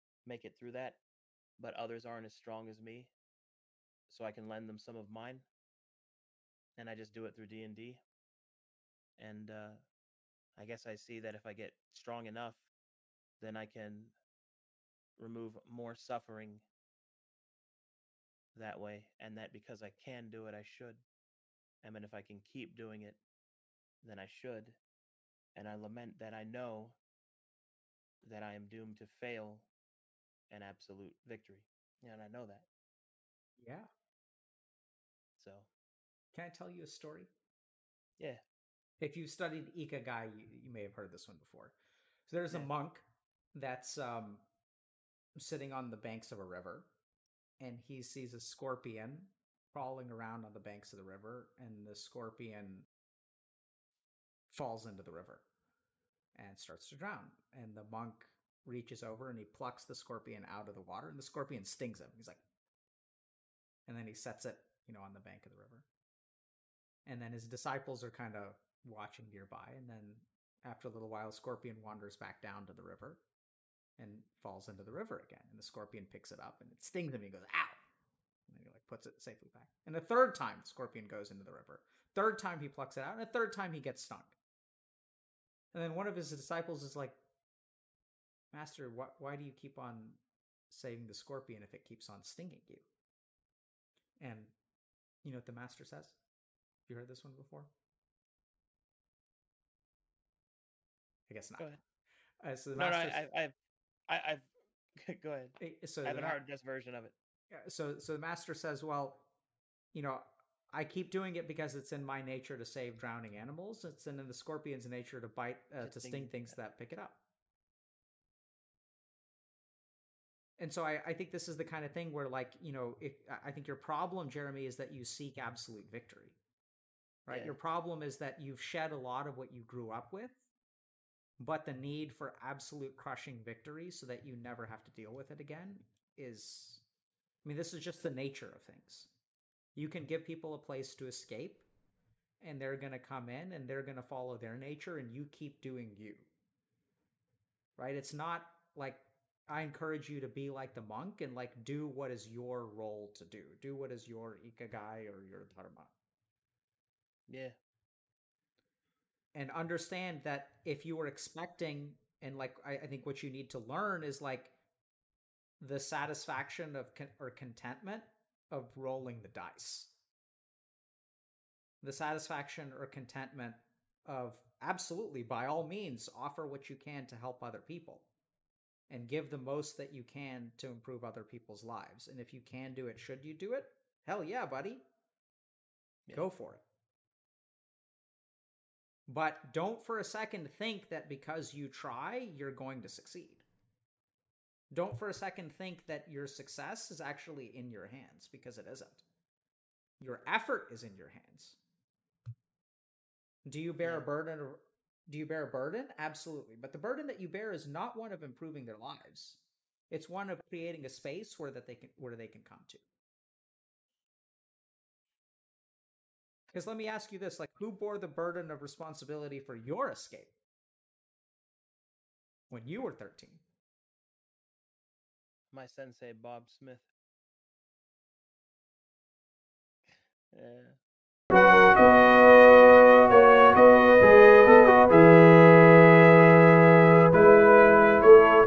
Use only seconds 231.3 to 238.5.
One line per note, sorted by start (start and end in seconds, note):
231.30 231.75 F#3
231.30 233.99 F#4
231.30 231.51 B4
231.30 231.75 F#5
231.51 231.74 A#4
231.75 233.10 B3
231.75 233.10 B4
231.75 233.09 D#5
233.09 233.54 A#3
233.09 233.54 C#5
233.09 233.53 C#5
233.53 233.99 B3
233.53 238.01 B4
233.53 234.89 D#5
234.01 234.45 G#3
234.01 234.46 G#4
234.45 234.90 B3
234.45 234.66 A4
234.66 234.88 F#4
234.89 237.13 E3
234.89 237.13 G#4
234.89 237.12 E5
237.12 238.02 G#3
237.12 238.46 E4
237.12 238.01 B4
238.01 238.46 A3
238.01 238.46 A4
238.01 238.46 C#5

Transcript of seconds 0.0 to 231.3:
make it through that, but others aren't as strong as me, so I can lend them some of mine, and I just do it through D and D. And uh, I guess I see that if I get strong enough, then I can remove more suffering that way, and that because I can do it, I should. And then if I can keep doing it, then I should. And I lament that I know that I am doomed to fail an absolute victory. And I know that. Yeah. So, Can I tell you a story? yeah. If you've studied Ikigai, you, you may have heard this one before. So there's a monk that's um, sitting on the banks of a river, and he sees a scorpion crawling around on the banks of the river, and the scorpion falls into the river and starts to drown. And the monk reaches over and he plucks the scorpion out of the water, and the scorpion stings him. He's like, and then he sets it, you know, on the bank of the river. And then his disciples are kind of watching nearby. And then after a little while, Scorpion wanders back down to the river and falls into the river again. And the scorpion picks it up and it stings him. And he goes, ow. And then he like puts it safely back. And the third time, the scorpion goes into the river. Third time, he plucks it out. And the third time, he gets stung. And then one of his disciples is like, Master, wh- why do you keep on saving the scorpion if it keeps on stinging you? And you know what the master says? Have you heard this one before? I guess not. Go ahead. Uh, so the No, no, master. I, I, I, I've go ahead. so I haven't heard this version of it. Yeah, so so the master says, "Well, you know, I keep doing it because it's in my nature to save drowning animals. It's in the scorpion's nature to bite uh, To to sting- things that pick it up." And so I, I think this is the kind of thing where, like, you know, if I I think your problem, Jeremy, is that you seek absolute victory. Right? Yeah. Your problem is that you've shed a lot of what you grew up with, but the need for absolute crushing victory so that you never have to deal with it again is I mean, this is just the nature of things. You can give people a place to escape, and they're going to come in and they're going to follow their nature, and you keep doing you. Right? It's not like I encourage you to be like the monk and like do what is your role to do, do what is your ikigai or your dharma. Yeah, and understand that if you were expecting and like I, I think what you need to learn is like the satisfaction of con- or contentment of rolling the dice. The satisfaction or contentment of absolutely by all means offer what you can to help other people and give the most that you can to improve other people's lives. And if you can do it should you do it? Hell yeah buddy. Yeah. go for it but don't for a second think that because you try, you're going to succeed. Don't for a second think that your success is actually in your hands because it isn't. Your effort is in your hands. Do you bear a burden do you bear a burden? Absolutely. But the burden that you bear is not one of improving their lives. It's one of creating a space where that they can where they can come to. Because let me ask you this like, who bore the burden of responsibility for your escape when you were 13? my sensei Bob Smith. Yeah,